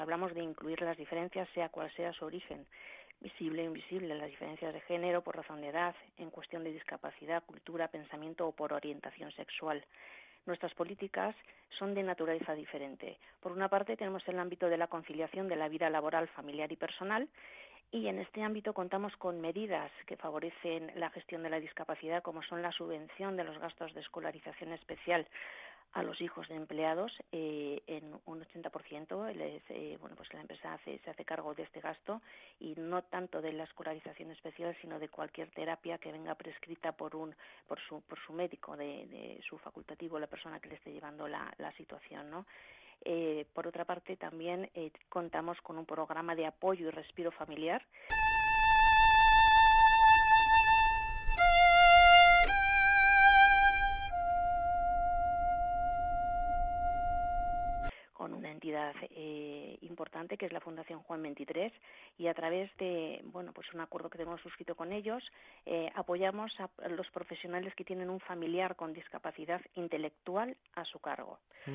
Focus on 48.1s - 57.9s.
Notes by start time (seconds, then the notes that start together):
48.10 A5
51.37 F5
52.47 G5
54.10 F5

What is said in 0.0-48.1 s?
Hablamos de incluir las diferencias, sea cual sea su origen visible e invisible, las diferencias de género por razón de edad, en cuestión de discapacidad, cultura, pensamiento o por orientación sexual nuestras políticas son de naturaleza diferente. Por una parte, tenemos el ámbito de la conciliación de la vida laboral, familiar y personal, y en este ámbito contamos con medidas que favorecen la gestión de la discapacidad, como son la subvención de los gastos de escolarización especial a los hijos de empleados eh, en un 80%. Eh, bueno, pues la empresa se hace cargo de este gasto y no tanto de la escolarización especial, sino de cualquier terapia que venga prescrita por un por su por su médico de, de su facultativo, la persona que le esté llevando la, la situación, ¿no? Eh, por otra parte, también eh, contamos con un programa de apoyo y respiro familiar